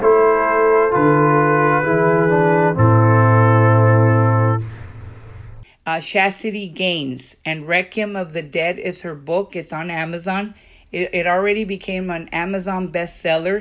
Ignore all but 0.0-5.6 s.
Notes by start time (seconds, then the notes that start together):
0.00 A3 E4 A4 C5
0.90 D3 F4 B4
1.82 E3 E4 G#4
2.29 D4
2.74 A2 C4 E4 A4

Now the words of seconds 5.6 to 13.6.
Uh, Chastity Gaines and Requiem of the Dead is her book. It's on Amazon. It, it already became an Amazon bestseller.